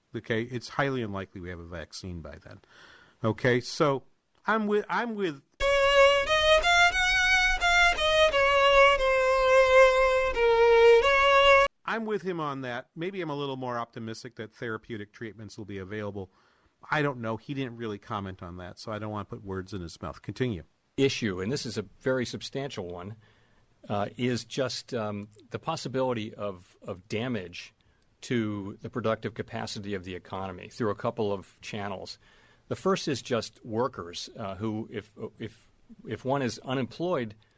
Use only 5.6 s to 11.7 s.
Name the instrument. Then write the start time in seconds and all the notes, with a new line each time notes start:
violin
5.60 C#5
6.26 D#5
6.62 F5
6.91 F#5
7.60 F5
7.97 D#5
8.31 C#5
8.98 C5
10.34 A#4
11.01 C#5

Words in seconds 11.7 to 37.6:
I'm with him on that. Maybe I'm a little more optimistic that therapeutic treatments will be available. I don't know. He didn't really comment on that, so I don't want to put words in his mouth. Continue. Issue, and this is a very substantial one, uh, is just um, the possibility of, of damage to the productive capacity of the economy through a couple of channels. The first is just workers uh, who, if, if, if one is unemployed